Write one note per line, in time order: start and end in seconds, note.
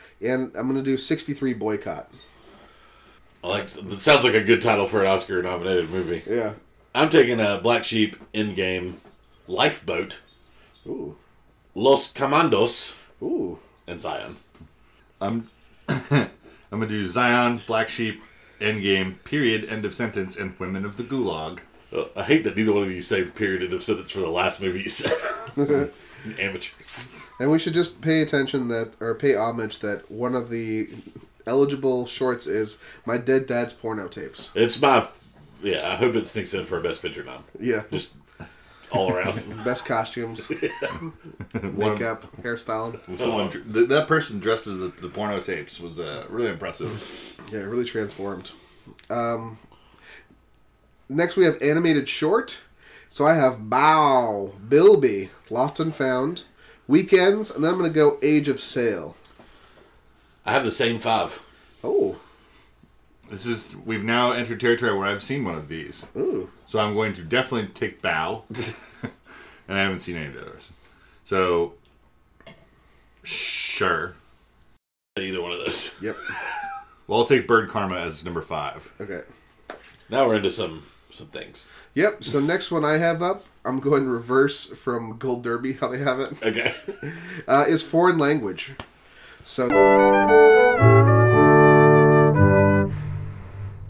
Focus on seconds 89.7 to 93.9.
89.70 90.25 G3
89.70 90.52 D4
89.70 90.23 B4
89.70 89.97 E5
89.98 90.11 F#5
90.12 90.25 G5
90.23 90.78 A3
90.23 90.76 A4
90.23 90.76 F#5
90.52 90.77 B3
90.76 91.32 A2
90.76 91.29 C#4
90.76 91.04 G4
90.76 91.03 E5
91.04 92.33 F#4
91.04 92.34 D5
91.32 92.37 D3
91.32 92.36 A3
92.33 92.89 G2
92.33 92.89 G3
92.33 92.86 D4
92.33 92.86 B4